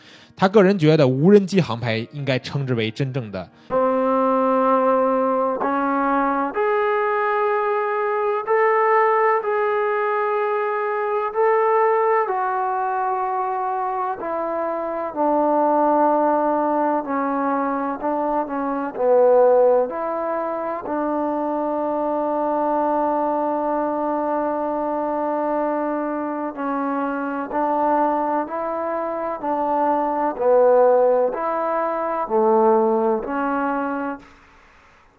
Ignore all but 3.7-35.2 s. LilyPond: \new Staff \with { instrumentName = "trombone" } { \time 4/4 \tempo 4 = 63 c'2 cis'4 gis'4~ | gis'4 a'4 gis'2 | a'4 fis'2 e'4 | d'2 cis'4 d'8 cis'8 |
b4 e'4 d'2~ | d'1 | cis'4 d'4 e'4 d'4 | b4 e'4 a4 cis'4 | }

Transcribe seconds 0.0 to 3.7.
他个人觉得无人机航拍应该称之为真正的